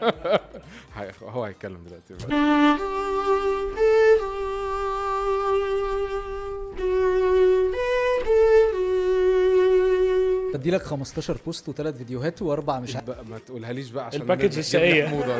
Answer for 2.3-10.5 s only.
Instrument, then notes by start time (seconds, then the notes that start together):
viola
2.30 D4
2.77 G4
3.76 A4
4.19 G4
6.78 F#4
7.73 B4
8.25 A4
8.72 F#4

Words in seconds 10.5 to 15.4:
بدي لك 15 post وثلاث فيديوهات وأربع مش بقى ما تقولهاليش بقى عشان ال package دي.